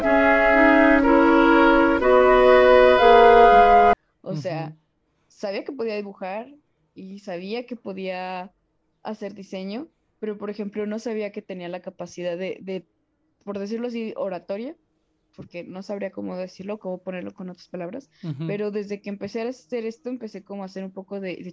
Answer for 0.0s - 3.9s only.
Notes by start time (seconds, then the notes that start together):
0.00 C#4 G#4 E5
0.53 D#4
1.01 E4 A#4 C#5
1.99 B3 F#4 B4 D#5
2.98 A#3 G#4 F5
3.51 G#3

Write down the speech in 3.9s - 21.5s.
O sea, sabía que podía dibujar y sabía que podía hacer diseño, pero por ejemplo no sabía que tenía la capacidad de, por decirlo así, oratoria, porque no sabría cómo decirlo, cómo ponerlo con otras palabras, pero desde que empecé a hacer esto, empecé como a hacer un poco de, de